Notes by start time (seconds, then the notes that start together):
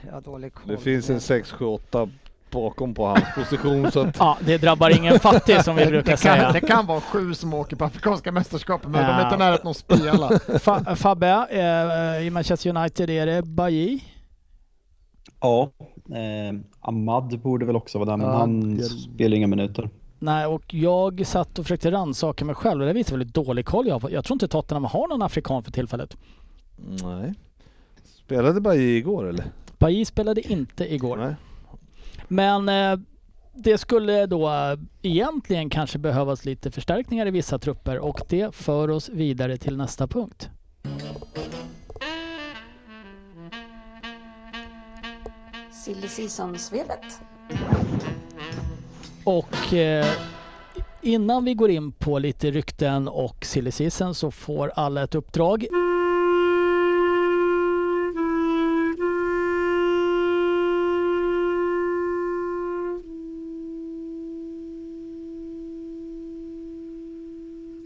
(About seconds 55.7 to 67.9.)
55.70 F4
58.13 E4
58.97 F4
63.00 E4